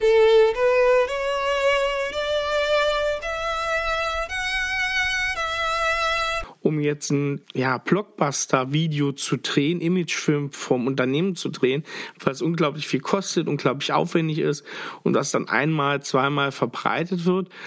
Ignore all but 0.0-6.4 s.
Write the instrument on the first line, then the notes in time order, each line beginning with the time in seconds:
violin
0.00 A4
0.55 B4
1.07 C#5
2.12 D5
3.21 E5
4.29 F#5
5.35 E5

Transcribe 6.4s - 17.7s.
um jetzt ein ja, Blockbuster-Video zu drehen, Imagefilm vom Unternehmen zu drehen, weil es unglaublich viel kostet, unglaublich aufwendig ist und das dann einmal, zweimal verbreitet wird,